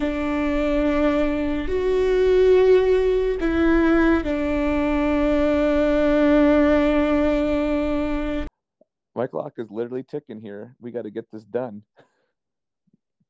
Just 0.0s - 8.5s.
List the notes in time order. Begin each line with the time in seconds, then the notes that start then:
0.00 D4
1.67 F#4
3.40 E4
4.24 D4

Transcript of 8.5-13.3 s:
my clock is literally ticking here. We got to get this done.